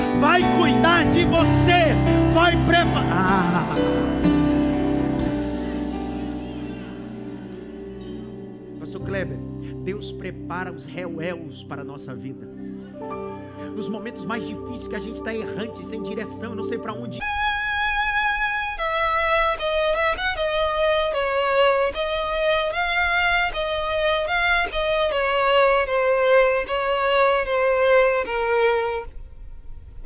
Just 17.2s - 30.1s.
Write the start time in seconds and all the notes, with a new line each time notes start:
17.20 G#5
18.78 E5
19.59 D#5
19.95 E5
20.17 F#5
20.36 D#5
21.13 C#5
21.94 D#5
22.72 F5
23.53 D#5
24.27 F5
24.72 D#5
25.11 C#5
25.86 C5
26.67 C#5
27.45 C5
28.25 A#4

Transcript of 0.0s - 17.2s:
vai cuidar de você, vai preparar. Ah. Pastor Kleber, Deus prepara os réus para a nossa vida nos momentos mais difíceis que a gente está errante, sem direção, não sei para onde